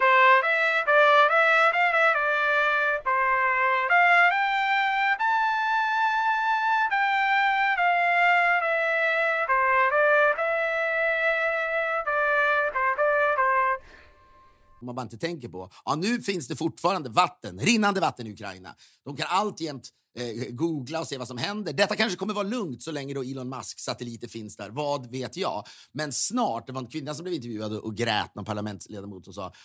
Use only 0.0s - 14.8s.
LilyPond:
\new Staff \with { instrumentName = "trumpet" } { \time 4/4 \tempo 4 = 139 c''4 e''4 d''4 e''4 | f''8 e''8 d''2 c''4~ | c''4 f''4 g''2 | a''1 |
g''2 f''2 | e''2 c''4 d''4 | e''1 | d''4. c''8 d''4 c''4 | }